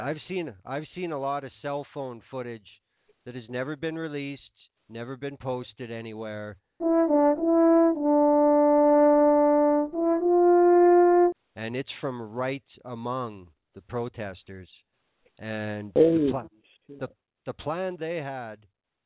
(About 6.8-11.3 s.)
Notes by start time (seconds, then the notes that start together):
6.80 E4
7.08 D4
7.37 E4
7.94 D4
9.93 E4
10.20 F4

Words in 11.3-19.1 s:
and it's from right among the protesters. And the, Holy pla- the the plan they had